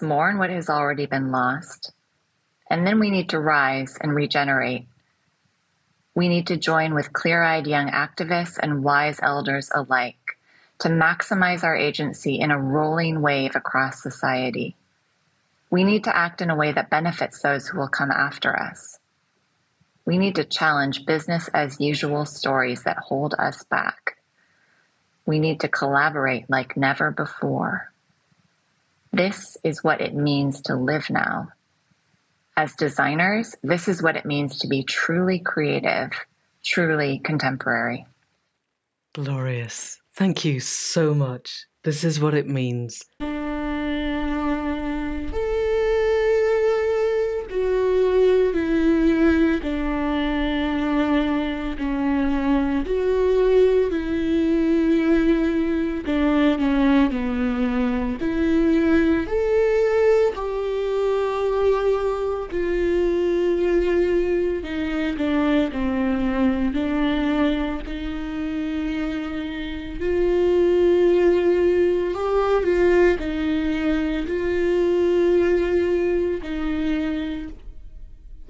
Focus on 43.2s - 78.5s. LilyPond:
\new Staff \with { instrumentName = "viola" } { \time 4/4 \tempo 4 = 56 d'2 a'2 | fis'4 e'4 d'2 | cis'4 fis'4 e'2 | d'8 cis'8 b4 e'4 a'4 |
g'2 f'2 | dis'8 d'8 c'4 d'4 dis'4~ | dis'4 f'2 g'8 f'8 | dis'4 f'2 dis'4 | }